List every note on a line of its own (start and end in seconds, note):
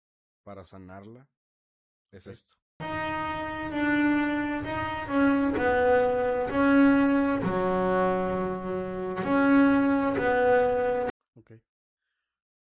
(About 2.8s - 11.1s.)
2.80 3.71 D#4
3.71 4.63 D4
4.64 5.08 D#4
5.08 5.54 C#4
5.57 6.49 B3
6.49 7.42 C#4
7.43 9.23 F#3
9.23 10.16 C#4
10.17 11.09 B3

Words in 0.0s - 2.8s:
para sanarla es esto.